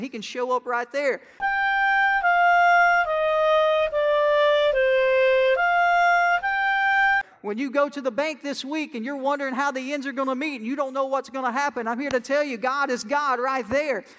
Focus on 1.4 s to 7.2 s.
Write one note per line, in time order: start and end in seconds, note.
1.40 2.22 G5
2.22 3.05 F5
3.05 3.88 D#5
3.91 4.73 D5
4.73 5.56 C5
5.56 6.39 F5
6.42 7.21 G5